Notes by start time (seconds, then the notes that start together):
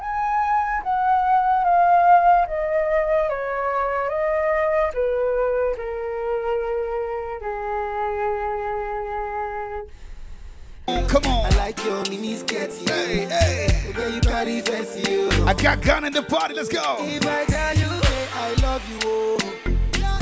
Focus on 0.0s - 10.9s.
0.00 G#5
0.83 F#5
1.64 F5
2.47 D#5
3.29 C#5
4.09 D#5
4.93 B4
5.76 A#4
7.40 G#4